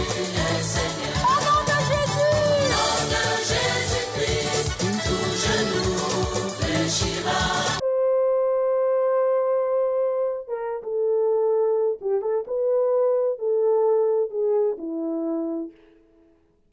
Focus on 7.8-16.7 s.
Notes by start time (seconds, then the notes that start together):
7.80 C5
10.48 A#4
10.83 A4
12.01 G4
12.21 A4
12.47 B4
13.38 A4
14.30 G#4
14.78 E4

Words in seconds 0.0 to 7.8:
est Seigneur. Au nom de Jésus, nom de Jésus-Christ, tout genou fléchira,